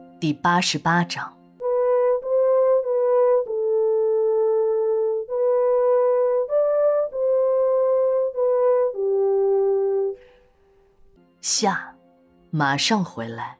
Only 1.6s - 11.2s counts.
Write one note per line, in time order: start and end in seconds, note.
1.60 2.21 B4
2.22 2.83 C5
2.83 3.45 B4
3.46 5.28 A4
5.28 6.48 B4
6.48 7.10 D5
7.12 8.34 C5
8.34 8.94 B4
8.94 10.16 G4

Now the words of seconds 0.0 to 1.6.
第八十八章，